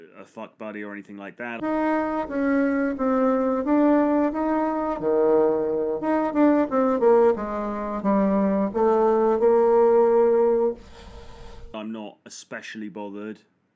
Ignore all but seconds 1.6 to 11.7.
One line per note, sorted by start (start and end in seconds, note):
1.60 2.27 D#4
2.28 2.95 C#4
2.97 3.64 C4
3.64 4.32 D4
4.32 4.99 D#4
5.00 6.00 D#3
6.00 6.33 D#4
6.33 6.67 D4
6.70 7.00 C4
7.00 7.33 A#3
7.35 8.02 G#3
8.02 8.70 G3
8.74 9.39 A3
9.39 10.74 A#3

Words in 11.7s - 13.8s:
I'm not especially bothered